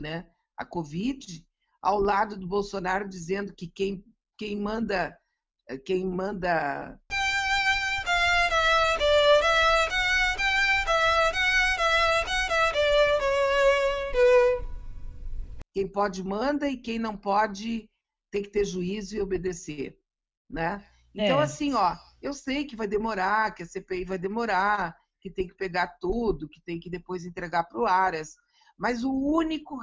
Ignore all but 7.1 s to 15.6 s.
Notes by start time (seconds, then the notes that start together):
7.10 G5
8.06 F5
8.50 E5
8.99 D5
9.41 E5
9.90 F#5
10.38 G5
10.87 E5
11.32 F#5
11.77 E5
12.26 F#5
12.49 E5
12.73 D5
13.19 C#5
14.13 B4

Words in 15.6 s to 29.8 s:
quem pode manda e quem não pode tem que ter juízo e obedecer, né? Então, é. assim, ó, eu sei que vai demorar, que a CPI vai demorar, que tem que pegar tudo, que tem que depois entregar para o Aras, mas o único